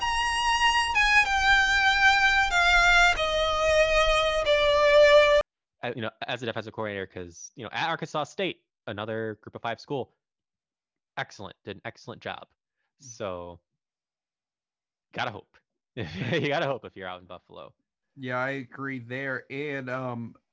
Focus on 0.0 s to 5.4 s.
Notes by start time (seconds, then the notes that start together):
0.00 A#5
0.94 G#5
1.25 G5
2.50 F5
3.16 D#5
4.45 D5